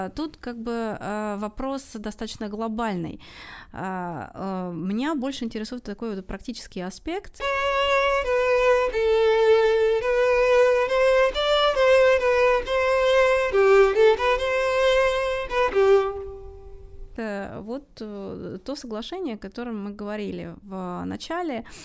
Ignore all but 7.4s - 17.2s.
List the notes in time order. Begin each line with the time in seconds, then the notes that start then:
7.40 C#5
8.24 B4
8.92 A4
10.01 B4
10.88 C5
11.34 D5
11.75 C5
12.18 B4
12.66 C5
13.51 G4
13.95 A4
14.17 B4
14.38 C5
15.49 B4
15.73 G4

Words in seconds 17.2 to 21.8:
Вот то соглашение, о котором мы говорили в начале,